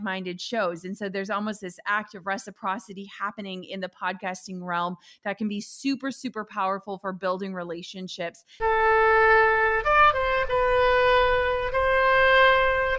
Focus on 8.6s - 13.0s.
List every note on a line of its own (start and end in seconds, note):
8.60 9.84 A4
9.84 10.13 D5
10.13 10.45 C5
10.48 11.72 B4
11.72 12.98 C5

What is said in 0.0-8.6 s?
minded shows. And so there's almost this act of reciprocity happening in the podcasting realm that can be super, super powerful for building relationships